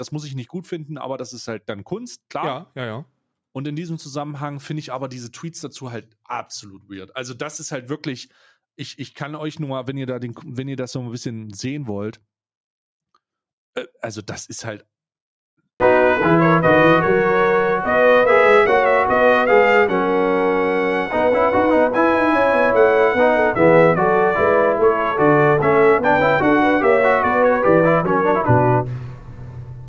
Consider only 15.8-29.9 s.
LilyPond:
<<
  \new Staff \with { instrumentName = "trumpet" } { \time 4/4 \tempo 4 = 147 b'4. cis''8 dis''4 cis''4~ | cis''4 dis''4 e''4 fis''8 e''8 | dis''4 f''4 fis''2~ | fis''2. gis''4~ |
gis''4 fis''2 e''4 | d''2 cis''4 d''4 | e''4 g''4 fis''4 e''4 | d''8 cis''8 d''4 cis''4 b'4 | }
  \new Staff \with { instrumentName = "horn" } { \time 4/4 fis'4 gis'8 ais'8 b'4 ais'4~ | ais'4 b'2 cis''4 | b'2 ais'2~ | ais'4 b'2. |
cis''2 b'8 a'8 gis'4 | a'4 b'4 a'2~ | a'4 b'4 a'8 b'8 cis''4 | b'2 ais'4 fis'4 | }
  \new Staff \with { instrumentName = "trombone" } { \time 4/4 dis'4 e'4 fis'2~ | fis'2 gis'4 fis'4~ | fis'4 gis'4 cis'2~ | cis'4 dis'8 e'8 fis'8 dis'8 e'4~ |
e'2 dis'4 b4 | fis'4 e'2 fis'4 | cis'4 d'8 e'8 fis'4 g'8 fis'8~ | fis'4 g'8 e'8 cis'8 d'16 e'16 d'4 | }
  \new Staff \with { instrumentName = "tuba" } { \time 4/4 b4 e4 dis8 e8 fis4~ | fis4 b4 ais8 gis8 ais4 | b4 gis4 fis2~ | fis4 b8 cis'8 dis'8 b8 e'8 dis'8 |
cis'8 b8 a4 b4 e4 | fis4 gis4 a4 d4 | a4 b8 cis'8 d'4 ais4 | b4 e4 fis4 b,4 | }
>>